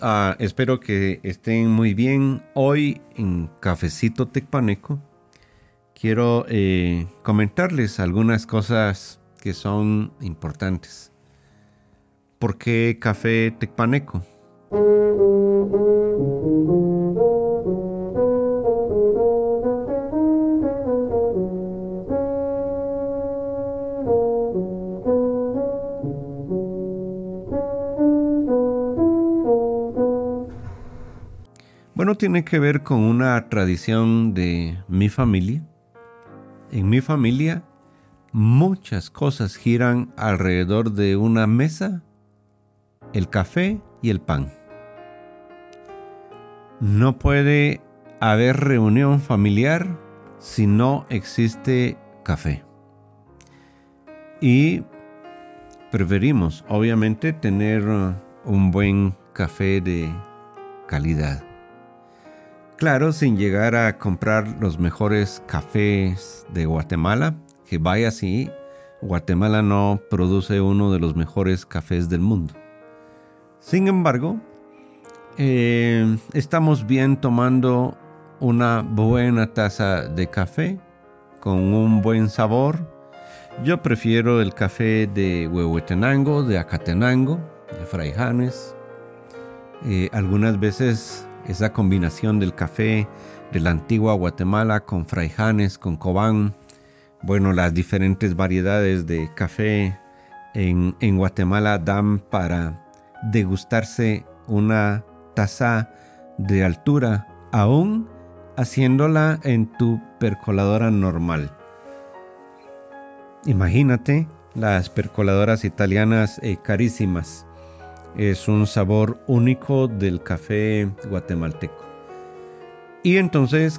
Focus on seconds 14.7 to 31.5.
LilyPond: \new Staff \with { instrumentName = "tuba" } { \time 4/4 \tempo 4 = 122 gis4 g4 gis4 cis8 dis8 | f4 ais4 fis4 b4 | ais8 gis8 ais4 b8 cis'8 dis'4 | cis'8 b8 ais8 fis4. cis'4~ |
cis'2. ais4 | fis4 b4 cis'4 cis4 | fis2 cis'4 d'4 | b4 e'4 ais4 b4 | }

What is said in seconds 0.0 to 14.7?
ah, espero que estén muy bien. Hoy en Cafecito Tecpaneco quiero eh, comentarles algunas cosas que son importantes. ¿Por qué café tecpaneco?